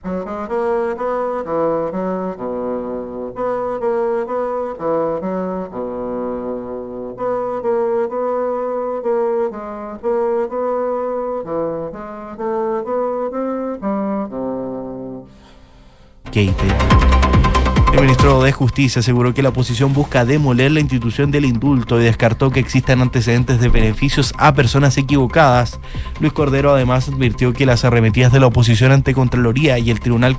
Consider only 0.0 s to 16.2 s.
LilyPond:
\new Staff \with { instrumentName = "bassoon" } { \time 4/4 \tempo 4 = 126 fis8 gis8 ais4 b4 e4 | fis4 b,2 b4 | ais4 b4 e4 fis4 | b,2. b4 |
ais4 b2 ais4 | gis4 ais4 b2 | e4 gis4 a4 b4 | c'4 g4 c2 | }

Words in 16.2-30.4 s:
Keite. El ministro de Justicia aseguró que la oposición busca demoler la institución del indulto y descartó que existan antecedentes de beneficios a personas equivocadas. Luis Cordero además advirtió que las arremetidas de la oposición ante Contraloría y el Tribunal